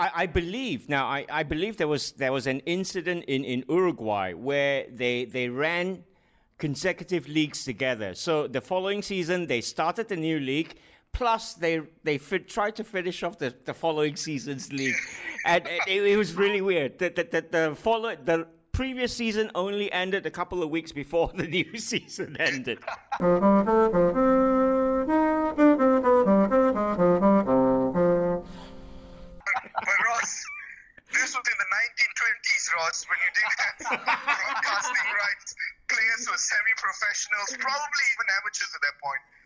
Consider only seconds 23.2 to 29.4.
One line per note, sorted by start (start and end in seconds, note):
23.20 23.40 F3
23.40 23.63 G3
23.65 23.89 A3
23.92 24.12 F3
24.12 25.06 C4
25.06 25.54 D#4
25.57 25.77 D4
25.77 26.01 C4
26.02 26.24 B3
26.24 26.48 G3
26.49 26.73 C4
26.73 26.96 G#3
26.96 27.20 F3
27.20 27.43 G3
27.44 27.91 C3
27.93 28.41 F3